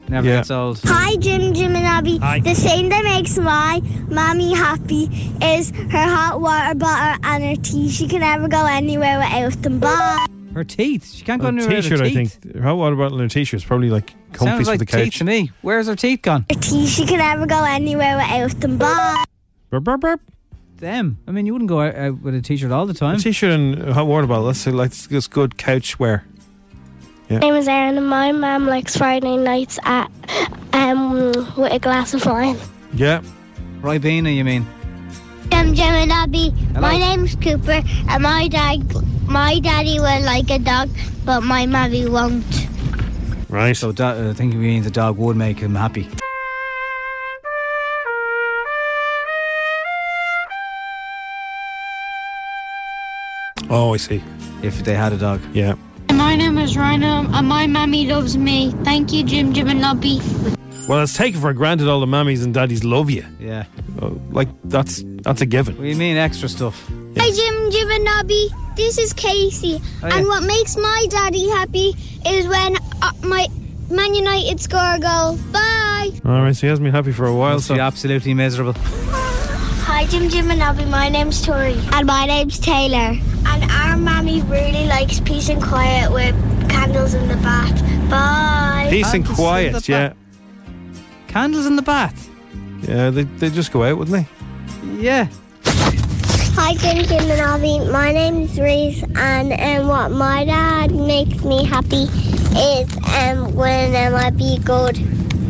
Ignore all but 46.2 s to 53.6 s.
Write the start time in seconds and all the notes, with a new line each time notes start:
46.20 C5
47.44 D5
48.05 A#4
48.64 D5
49.25 D#5
49.84 F5
50.49 G5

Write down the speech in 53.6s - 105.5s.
Oh, I see. If they had a dog. Yeah. My name is Rhino, and my mommy loves me. Thank you, Jim, Jim, and Nobby. Well, it's taken for granted all the mammies and daddies love you. Yeah. Oh, like that's that's a given. What do you mean extra stuff? Hi, Jim, Jim, and Nobby. This is Casey, Oh, yeah. and what makes my daddy happy is when uh, my Man United score a goal. Bye. All right, so he hasn't been happy for a while. So be absolutely miserable. Hi, Jim, Jim, and Nobby. My name's Tori, and my name's Taylor. And our mommy really likes peace and quiet with candles in the bath. Bye. peace and Candles quiet. the Yeah, Candles in the bath. yeah. They they just go out, wouldn't they? Yeah. Hi, Jim, Jim, and Abby. My name's Reese, and um, what my dad makes me happy is um, when um, I be good.